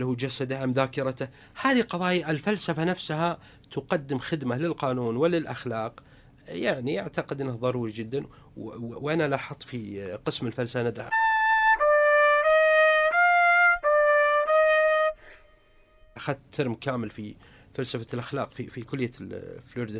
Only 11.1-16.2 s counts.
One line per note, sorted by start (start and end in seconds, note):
11.10 11.78 A5
11.79 12.43 D5
12.43 13.11 D#5
13.11 13.79 F5
13.83 14.46 D5
14.46 15.14 D#5